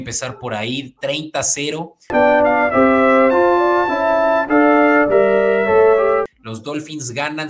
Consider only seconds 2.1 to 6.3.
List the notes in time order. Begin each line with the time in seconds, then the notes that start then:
2.10 B3 D4 D5 G5
2.44 F5
2.70 C4 G4 C5 E5
3.30 F4 A5
3.57 D5
3.88 C#4 E4 E5
4.47 D4 A4 D5 F5
5.08 G3 A#4 E5
5.63 A3 A4 C#5
5.97 G4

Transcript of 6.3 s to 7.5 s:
Los Dolphins ganan